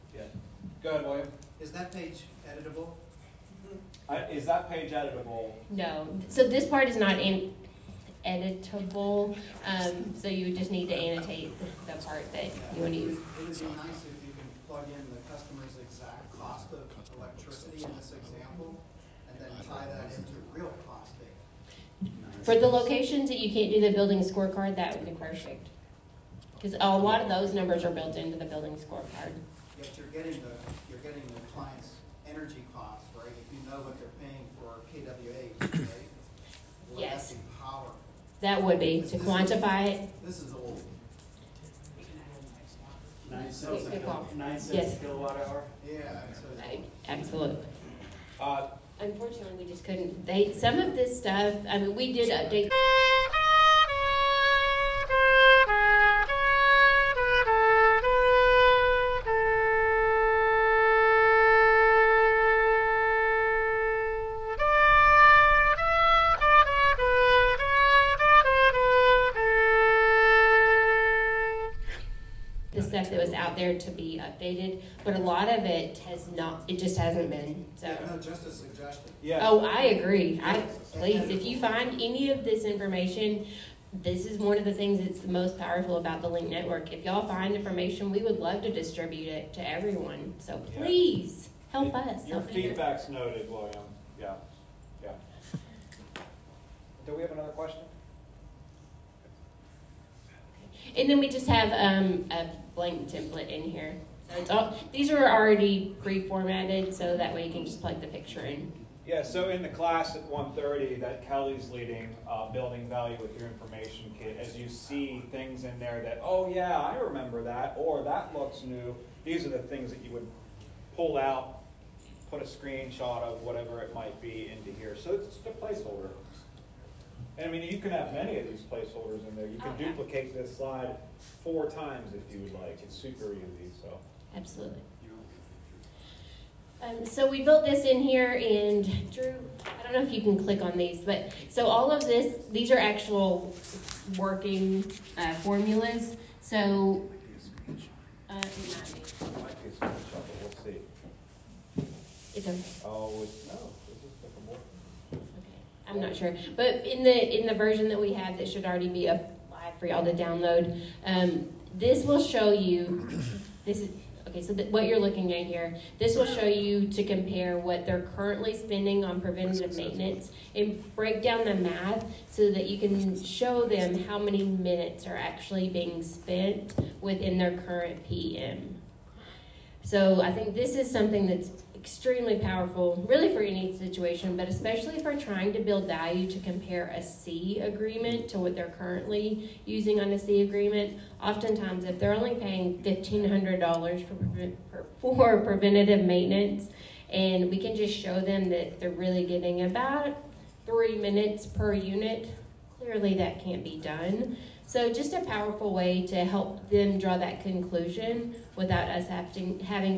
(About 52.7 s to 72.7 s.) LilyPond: \new Staff \with { instrumentName = "oboe" } { \time 4/4 \tempo 4 = 101 c''4 dis''4 cis''2 | c''4 gis'4 cis''4. b'8 | a'4 b'2 a'4~ | a'1~ |
a'1 | d''2 e''4 d''8 cis''8 | b'4 cis''4 d''8 c''8 b'4 | a'1 | }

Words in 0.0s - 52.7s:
Yeah. Go ahead, William. Is that page editable? Uh, is that page editable? No, so this part is not in editable, um, so you would just need to annotate the part that you want to use. It would be nice if you can plug in the customer's exact cost of electricity in this example, and then tie that into real costing. For the locations that you can't do the building scorecard, that would be perfect. Because a lot of those numbers are built into the building scorecard. Yet you're getting the, you're getting the client's energy costs, right? If you know what they're paying for KWH, right? Yes. power. That would be, to quantify it, This is old. Nine cents a- Good call. nine Yes. a kilowatt hour? Yeah, it's a- I- absolutely. Uh, Unfortunately, we just couldn't, they, some of this stuff, I mean, we did update